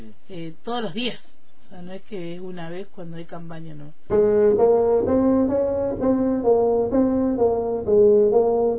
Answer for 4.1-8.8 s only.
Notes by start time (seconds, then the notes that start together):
4.10 G#3
4.58 A#3
5.06 C4
5.48 C#4
6.00 C4
6.43 A#3
6.91 C4
7.38 A#3
7.85 G#3
8.31 A#3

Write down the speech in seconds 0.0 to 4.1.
eh, todos los días, o sea, no es que es una vez cuando hay campaña, no.